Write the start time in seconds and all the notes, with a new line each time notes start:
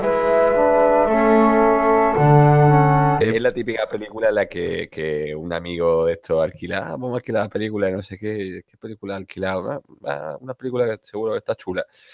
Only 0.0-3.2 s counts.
0.00 G#3 E4 B4 E5
0.55 D4
1.05 A3 C#4 A4
2.13 D3 D4 F#5
2.67 C#4